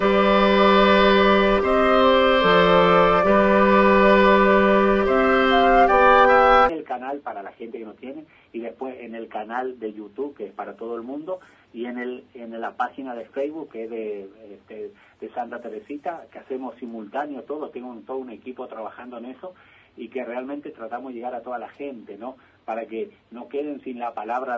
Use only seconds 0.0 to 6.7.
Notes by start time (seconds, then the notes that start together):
0.00 G3 G4 B4 D5
1.62 C4 C5 D#5
2.03 D5
2.41 F3 A4
3.22 G3 G4 B4
5.05 C4 C5 E5
5.50 F5
5.87 B3 D5 G5
6.28 E5